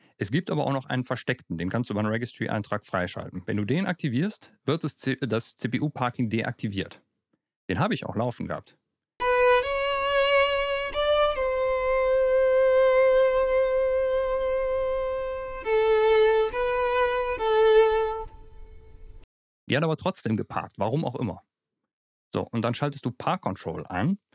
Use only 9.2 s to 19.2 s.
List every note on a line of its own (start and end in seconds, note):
9.20 9.62 B4
9.62 10.92 C#5
10.93 11.35 D5
11.35 15.63 C5
15.63 16.50 A4
16.52 17.38 B4
17.38 18.24 A4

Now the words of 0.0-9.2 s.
Es gibt aber auch noch einen versteckten, den kannst du über einen Registry-Eintrag freischalten. Wenn du den aktivierst, wird das, das CPU-Parking deaktiviert. Den habe ich auch laufen gehabt.